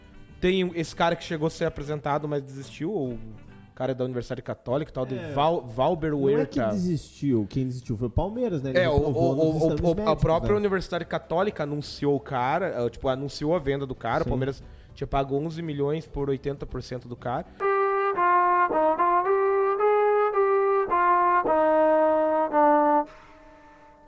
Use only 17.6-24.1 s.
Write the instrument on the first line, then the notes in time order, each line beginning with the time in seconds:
trombone
17.60 G4
18.15 F4
18.72 D#4
18.98 F4
19.24 G4
19.78 G#4
20.33 G4
20.90 F4
21.47 D#4
22.51 D4